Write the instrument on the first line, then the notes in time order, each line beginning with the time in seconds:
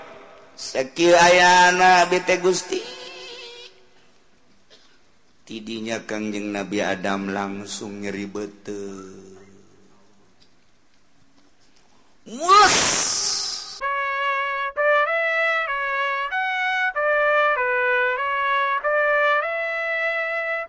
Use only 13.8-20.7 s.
trumpet
13.80 C#5
14.76 D5
15.06 E5
15.67 C#5
16.31 F#5
16.94 D5
17.56 B4
18.17 C#5
18.83 D5
19.41 E5